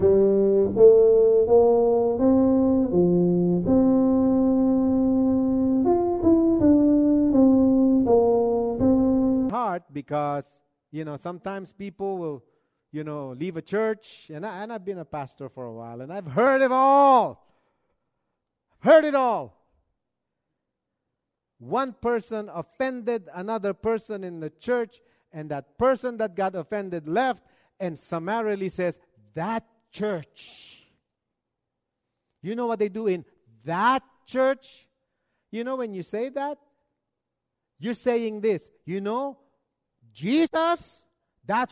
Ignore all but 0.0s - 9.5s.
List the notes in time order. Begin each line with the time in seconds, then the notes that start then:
0.00 G3
0.75 A3
1.47 A#3
2.18 C4
2.91 F3
3.66 C4
5.84 F4
6.23 E4
6.60 D4
7.32 C4
8.06 A#3
8.79 C4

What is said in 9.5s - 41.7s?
heart because, you know, sometimes people will, you know, leave a church, and, I, and I've been a pastor for a while, and I've heard it all. Heard it all. One person offended another person in the church, and that person that got offended left and summarily says, That church. You know what they do in that church? You know, when you say that, you're saying this. You know, Jesus, that's